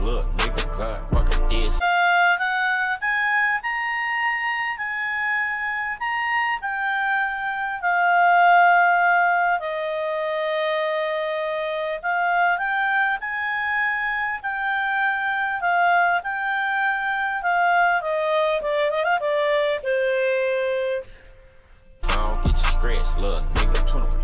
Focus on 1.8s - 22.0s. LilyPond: \new Staff \with { instrumentName = "clarinet" } { \time 4/4 \tempo 4 = 100 f''4 fis''4 gis''4 ais''4~ | ais''4 gis''2 ais''4 | g''2 f''2~ | f''4 dis''2.~ |
dis''4 f''4 g''4 gis''4~ | gis''4 g''2 f''4 | g''2 f''4 dis''4 | d''8 dis''16 f''16 d''4 c''2 | }